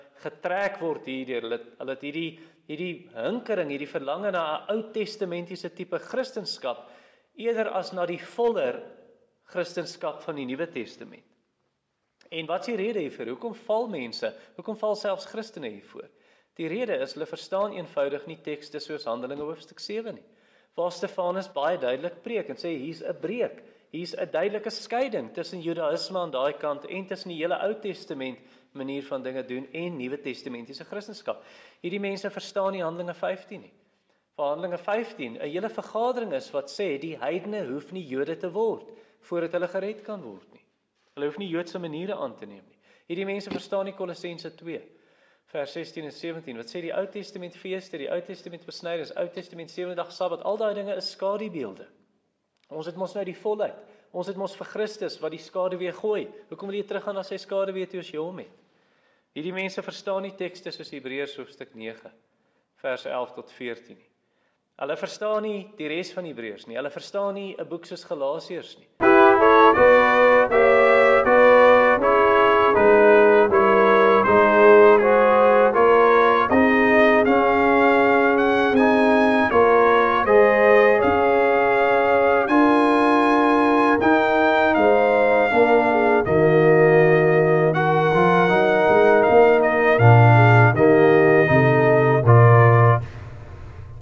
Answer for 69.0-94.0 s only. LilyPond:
<<
  \new Staff \with { instrumentName = "trumpet" } { \time 4/4 \tempo 4 = 80 b'8 cis''8 d''4 e''4 d''4 | cis''4 b'4 cis''4 c''4 | gis'4 cis''4 dis''4 f''4~ | f''8 fis''8 gis''4 cis''4 dis''4 |
f''2 gis''2 | g''4 f''2 dis''4~ | dis''4 fis''2 f''8 dis''8 | f''4 dis''2 d''4 | }
  \new Staff \with { instrumentName = "horn" } { \time 4/4 g'8 a'8 b'4 cis''4 b'4 | gis'2 ais'4 gis'4 | c''4 ais'4 gis'2~ | gis'2 ais'4 c''4 |
cis''2 ais'2~ | ais'4 c''4 ais'8 gis'8 fis'4~ | fis'4 ais'2.~ | ais'8 gis'8 g'4 a'4 ais'4 | }
  \new Staff \with { instrumentName = "trombone" } { \time 4/4 e'4 fis'4 g'4 fis'4 | e'4 dis'4 e'4 dis'4 | fis'4 f'4 dis'4 cis'4~ | cis'4 dis'4 f'4 gis'4~ |
gis'2 f'2 | dis'2 d'4 ais4~ | ais4 fis'8 f'8 dis'2 | d'4 ais4 dis'4 f'4 | }
  \new Staff \with { instrumentName = "tuba" } { \time 4/4 e'4 b4 ais4 b4 | cis'4 gis4 g4 gis4~ | gis4 ais4 c'4 cis'4~ | cis'4 c'4 ais4 gis4 |
cis'2 d'2 | dis'4 gis4 ais4 dis4~ | dis4. f8 fis8 gis8 ais4 | ais,4 dis4 c4 ais,4 | }
>>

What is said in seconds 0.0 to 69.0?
getrek word hierdeur hulle hulle het hierdie hierdie hinkering, hierdie verlange na 'n Ou Testamentiese tipe Christendom eerder as na die voller Christendom van die Nuwe Testament. En wat is die rede hiervoor? Hoekom val mense? Hoekom val selfs Christene hiervoor? Die rede is hulle verstaan eenvoudig nie tekste soos Handelinge hoofstuk 7 nie. Waar Stefanus baie duidelik preek en sê hier's 'n breek. Hier's 'n duidelike skeiding tussen Judaïsme aan daai kant en tussen die hele Ou Testament manier van dinge doen en Nuwe Testamentiese Christendom. Hierdie mense verstaan nie Handelinge 15 nie. Verhandelinge 15, 'n hele vergadering is wat sê die heidene hoef nie Jode te word voordat hulle gered kan word nie. Hulle hoef nie Joodse maniere aan te neem nie. Hierdie mense verstaan nie Kolossense 2 vers 16 en 17 wat sê die Ou Testament feeste, die Ou Testament besnydings, Ou Testament sewe dag Sabbat, al daai dinge is skadubeelde. Ons het mos nou die volheid. Ons het mos vir Christus wat die skade weer gooi. Hoekom wil jy teruggaan na sy skade weer toe as jy hom het? Hierdie mense verstaan nie tekste soos Hebreërs hoofstuk 9 vers 11 tot 14 nie. Hulle verstaan nie die res van Hebreërs nie. Hulle verstaan nie 'n boek soos Galasiërs nie.